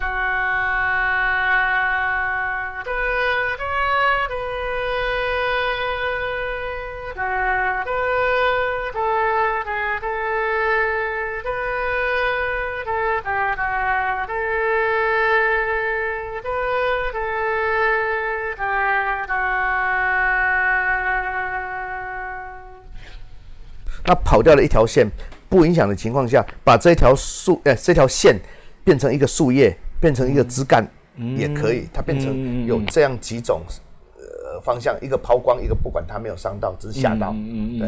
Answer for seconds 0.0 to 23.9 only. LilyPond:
\new Staff \with { instrumentName = "oboe" } { \time 4/4 \tempo 4 = 84 fis'1 | b'4 cis''4 b'2~ | b'2 fis'4 b'4~ | b'8 a'4 gis'8 a'2 |
b'2 a'8 g'8 fis'4 | a'2. b'4 | a'2 g'4 fis'4~ | fis'1 | }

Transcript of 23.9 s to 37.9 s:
那跑掉了一条线，不影响的情况下，把这条树呃这条线变成一个树叶，变成一个枝干、也可以，它变成有这样几种呃方向，一个抛光，一个不管它没有伤到，只是吓到，对。